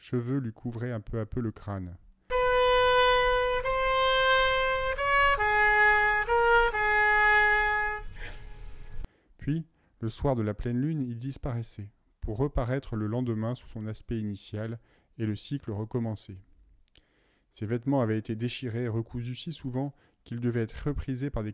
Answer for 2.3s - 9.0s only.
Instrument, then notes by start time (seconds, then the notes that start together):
oboe
2.30 B4
3.63 C5
4.97 C#5
5.37 G#4
6.27 A#4
6.72 G#4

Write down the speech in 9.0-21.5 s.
Puis, le soir de la pleine lune, il disparaissait, pour reparaître le lendemain sous son aspect initial, et le cycle recommençait. Ses vêtements avaient été déchirés et recousus si souvent qu'il devait être reprisé par des